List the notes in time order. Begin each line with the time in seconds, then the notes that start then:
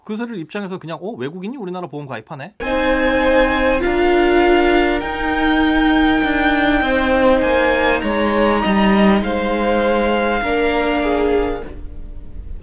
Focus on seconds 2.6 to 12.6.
2.60 C4 D#4 C5 G#5
3.79 F4 A#4 F5
3.85 D4
5.00 D#4 G5
6.23 D4
6.81 C4 C5
7.40 A#3 G#5
8.00 G#3 C#5 A#5
8.62 G3 D#5
9.21 G#3 C5 F5
10.42 A#3 D4 A#4
11.02 G#4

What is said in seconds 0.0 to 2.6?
그 사람 입장에서 그냥 어 외국인이 우리나라 보험 가입하네.